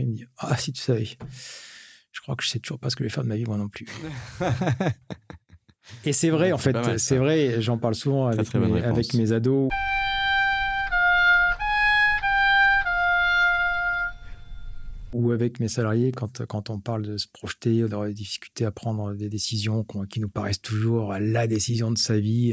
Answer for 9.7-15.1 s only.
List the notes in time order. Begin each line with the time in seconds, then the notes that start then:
9.70 G5
10.91 F5
11.59 G#5
12.22 G5
12.85 F5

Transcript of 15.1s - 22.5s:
ou avec mes salariés quand, quand on parle de se projeter, d'avoir des difficultés à prendre des décisions qui nous paraissent toujours la décision de sa vie.